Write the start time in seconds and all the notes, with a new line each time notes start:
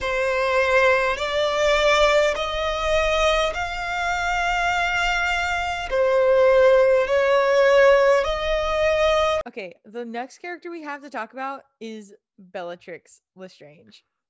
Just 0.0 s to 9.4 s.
0.00 C5
1.17 D5
2.35 D#5
3.53 F5
5.89 C5
7.07 C#5
8.24 D#5